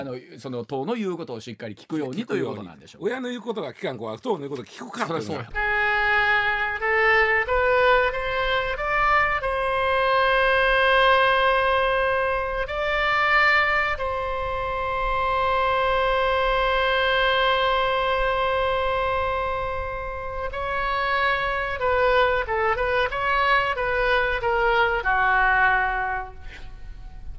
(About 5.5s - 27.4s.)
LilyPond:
\new Staff \with { instrumentName = "oboe" } { \time 4/4 \tempo 4 = 92 gis'2 a'4 b'4 | c''4 d''4 c''2~ | c''2. d''4~ | d''4 c''2.~ |
c''1~ | c''2. cis''4~ | cis''4 b'4 a'8 b'8 cis''4 | b'4 ais'4 fis'2 | }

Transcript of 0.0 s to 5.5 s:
あのその党の言うことをしっかり聞くようにということなんでしょう。親の言うことが聞かん子は党の言うこと聞くかっていうよ。